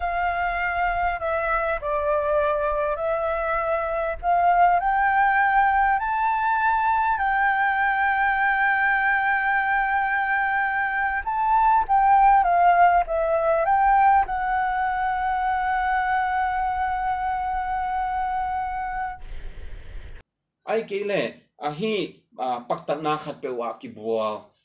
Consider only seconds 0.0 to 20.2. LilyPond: \new Staff \with { instrumentName = "flute" } { \time 4/4 \tempo 4 = 100 f''2 e''4 d''4~ | d''4 e''2 f''4 | g''2 a''2 | g''1~ |
g''2~ g''8. a''4 g''16~ | g''8. f''4 e''4 g''4 fis''16~ | fis''1~ | fis''1 | }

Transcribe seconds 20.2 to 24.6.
Ai ke le, a hi pakta na khat pe wa ki bua